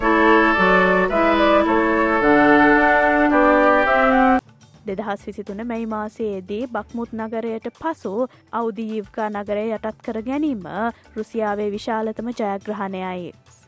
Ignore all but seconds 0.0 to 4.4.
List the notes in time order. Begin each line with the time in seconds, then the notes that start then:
0.00 A3 E4 A4 C#5
0.53 F#3 F#4 D5
1.08 G#3 E4 B4 E5
1.37 D5
1.64 A3 A4 C#5
2.20 D3 D4 F#5
2.75 D4
3.30 B3 G4 D5
3.85 C4 E5
4.11 F#5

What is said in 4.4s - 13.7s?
දෙදහස් විසිතුන මැයි මාසයේදී බක්මුත් නගරයට පසු අවුදීීව්කා නගරය යටත් කර ගැනීම රුසියාවේ විශාලතම ජයග්‍රහණයයි.